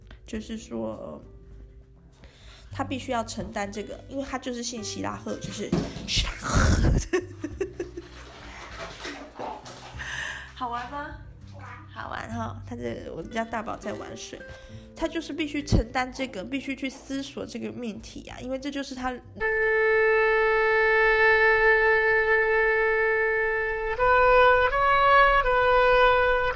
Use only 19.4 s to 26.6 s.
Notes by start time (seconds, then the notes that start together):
19.40 A4
23.97 B4
24.70 C#5
25.44 B4